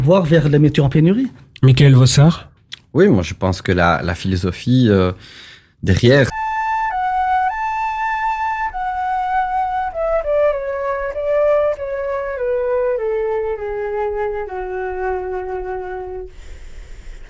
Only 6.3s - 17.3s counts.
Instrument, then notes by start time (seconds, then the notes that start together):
flute
6.30 A5
6.90 F#5
7.49 A5
8.71 F#5
9.92 E5
10.24 D5
10.52 C#5
11.14 D5
11.77 C#5
12.37 B4
12.97 A4
13.56 G#4
14.47 F#4